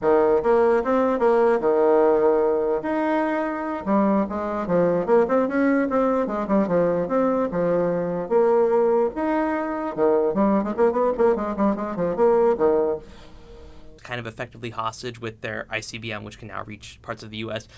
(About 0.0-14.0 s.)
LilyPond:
\new Staff \with { instrumentName = "bassoon" } { \time 4/4 \tempo 4 = 148 dis4 ais4 c'4 ais4 | dis2. dis'4~ | dis'4. g4 gis4 f8~ | f8 ais8 c'8 cis'4 c'4 gis8 |
g8 f4 c'4 f4.~ | f8 ais2 dis'4.~ | dis'8 dis4 g8. gis16 ais8 b8 ais8 | gis8 g8 gis8 f8 ais4 dis4 | }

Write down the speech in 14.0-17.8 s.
kind of effectively hostage with their ICBM, which can now reach parts of the U.S.,